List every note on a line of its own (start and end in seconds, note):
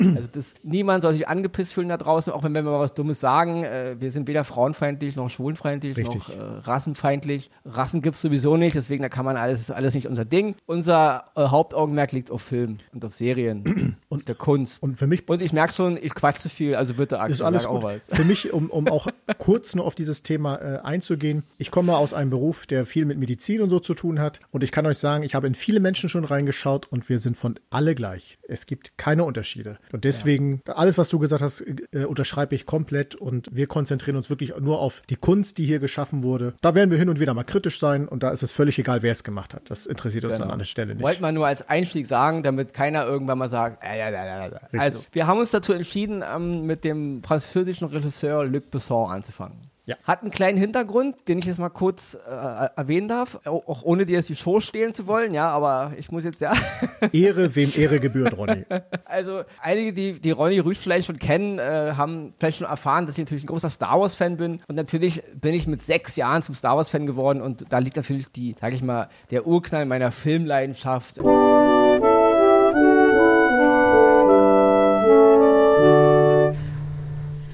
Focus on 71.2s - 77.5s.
71.20 71.99 B3
71.20 71.97 D4
71.20 71.58 G4
71.20 72.00 D5
71.64 72.00 F#4
71.97 72.72 C#4
71.97 72.76 E4
71.97 72.34 A4
71.97 72.72 E5
72.34 72.72 G4
72.72 73.10 D4
72.72 73.13 F#4
72.72 73.51 A4
72.72 74.24 F#5
73.12 73.48 C#4
73.12 73.51 E4
73.48 73.86 B3
73.48 75.02 D4
73.48 75.02 B4
73.91 74.25 A3
74.25 75.01 G3
74.25 75.38 E5
75.01 75.77 A3
75.01 75.77 C#4
75.01 76.54 A4
75.38 76.52 D5
75.77 76.53 D3
75.77 76.53 F#4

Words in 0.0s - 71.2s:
Also das, niemand soll sich angepisst fühlen da draußen, auch wenn wir mal was Dummes sagen. Äh, wir sind weder frauenfeindlich noch schwulenfeindlich Richtig. noch äh, rassenfeindlich. Rassen gibt's sowieso nicht, deswegen da kann man alles, alles nicht unser Ding. Unser äh, Hauptaugenmerk liegt auf Film und auf Serien und der Kunst. Und für mich Und ich merke schon, ich quatsch zu viel, also bitte Axel, ist alles gut. auch was. Für mich, um, um auch kurz nur auf dieses Thema äh, einzugehen. Ich komme aus einem Beruf, der viel mit Medizin und so zu tun hat. Und ich kann euch sagen, ich habe in viele Menschen schon reingeschaut und wir sind von alle gleich. Es gibt keine Unterschiede. Und deswegen, alles, was du gesagt hast, äh, unterschreibe ich komplett. Und wir konzentrieren uns wirklich nur auf die Kunst, die hier geschaffen wurde. Da werden wir hin und wieder mal kritisch sein. Und da ist es völlig egal, wer es gemacht hat. Das interessiert uns Genau. an einer Stelle nicht. Wollte man nur als Einstieg sagen, damit keiner irgendwann mal sagt, äh. Also, wir haben uns dazu entschieden, ähm, mit dem französischen Regisseur Luc Besson anzufangen. Ja. Hat einen kleinen Hintergrund, den ich jetzt mal kurz äh, erwähnen darf, auch ohne dir jetzt die Show stehlen zu wollen, ja, aber ich muss jetzt ja. Ehre, wem Ehre gebührt, Ronny. Also einige, die, die Ronny Rüsch vielleicht schon kennen, äh, haben vielleicht schon erfahren, dass ich natürlich ein großer Star Wars-Fan bin. Und natürlich bin ich mit sechs Jahren zum Star Wars-Fan geworden. Und da liegt natürlich die, sag ich mal, der Urknall meiner Filmleidenschaft.